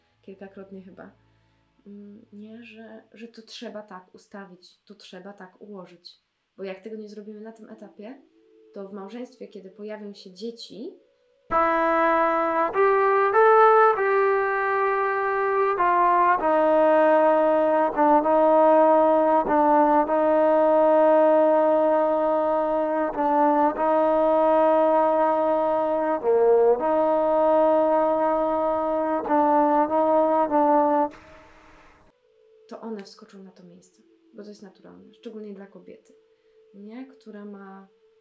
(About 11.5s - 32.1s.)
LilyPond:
\new Staff \with { instrumentName = "trombone" } { \time 4/4 \tempo 4 = 98 e'2 g'4 a'4 | g'2. f'4 | dis'2~ dis'8 d'8 dis'4~ | dis'4 d'4 dis'2~ |
dis'2. d'4 | dis'1 | ais4 dis'2.~ | dis'4 d'4 dis'4 d'4 | }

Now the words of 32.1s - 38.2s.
to one wskoczą na to miejsce, bo to jest naturalne, szczególnie dla kobiety, nie? która ma